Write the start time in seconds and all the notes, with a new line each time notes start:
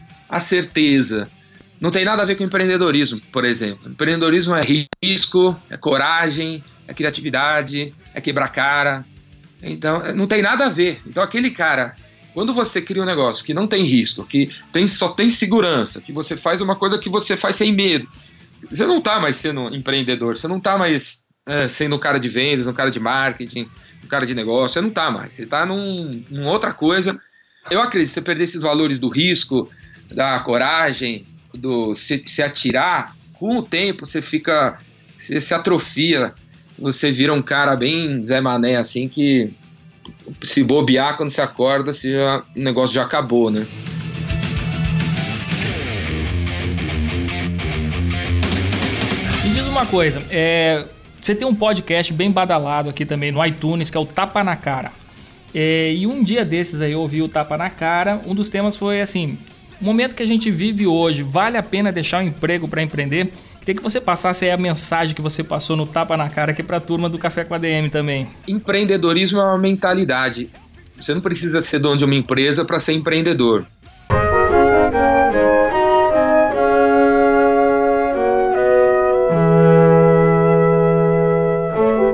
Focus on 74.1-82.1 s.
74.10 G#3 G#4 C5 D#5
74.31 F#4 A#4
74.49 C#4 F4 G#4 F5
74.71 C4 D#4
74.90 A#3 C#4 A#4 G5
75.30 G#3 D#4 C5 G#5
75.70 D#4 F#4 D#5 A#5
76.10 C4 D#4 G#5
76.50 C#4 G#4 C#5 F5
78.12 A#3 F#4 F#5
78.52 B3 B4 D#5
79.12 E5
79.29 E3 G#4
81.75 A3 A4 C#5
81.96 G4 B4